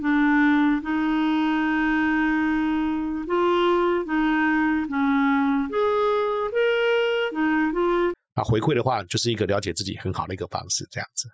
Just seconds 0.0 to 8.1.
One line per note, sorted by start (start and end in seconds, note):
0.00 0.81 D4
0.81 3.25 D#4
3.26 4.05 F4
4.05 4.86 D#4
4.88 5.69 C#4
5.69 6.50 G#4
6.52 7.32 A#4
7.32 7.72 D#4
7.72 8.13 F4